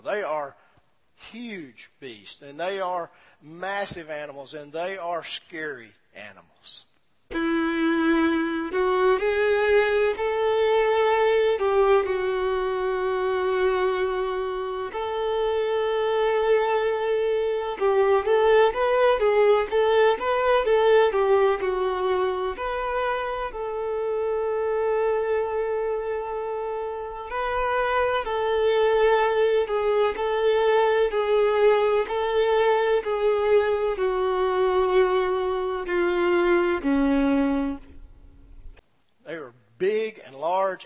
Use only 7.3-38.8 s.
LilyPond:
\new Staff \with { instrumentName = "violin" } { \time 4/4 \tempo 4 = 63 e'4. fis'8 gis'4 a'4~ | a'8 g'8 fis'2. | a'2. g'8 a'8 | b'8 gis'8 a'8 b'8 a'8 g'8 fis'4 |
b'4 a'2.~ | a'4 b'4 a'4. gis'8 | a'4 gis'4 a'4 gis'4 | fis'2 f'4 cis'4 | }